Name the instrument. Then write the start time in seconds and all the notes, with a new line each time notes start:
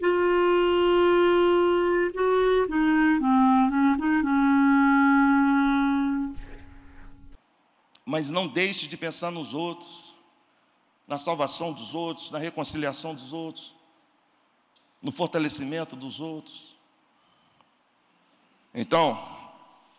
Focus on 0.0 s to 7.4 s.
clarinet
0.00 F4
2.13 F#4
2.68 D#4
3.20 C4
3.69 C#4
3.98 D#4
4.22 C#4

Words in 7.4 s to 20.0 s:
mas não deixe de pensar nos outros, na salvação dos outros, na reconciliação dos outros, no fortalecimento dos outros. Então,